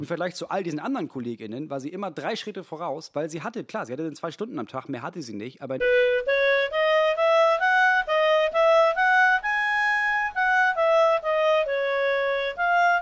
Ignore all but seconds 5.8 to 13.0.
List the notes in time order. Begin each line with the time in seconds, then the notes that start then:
5.80 B4
6.26 C#5
6.71 D#5
7.16 E5
7.59 F#5
8.06 D#5
8.52 E5
8.95 F#5
9.42 G#5
10.34 F#5
10.75 E5
11.22 D#5
11.65 C#5
12.56 F5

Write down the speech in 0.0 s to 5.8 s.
Im Vergleich zu all diesen anderen KollegInnen war sie immer drei Schritte voraus, weil sie hatte, klar, sie hatte dann zwei Stunden am Tag, mehr hatte sie nicht, aber in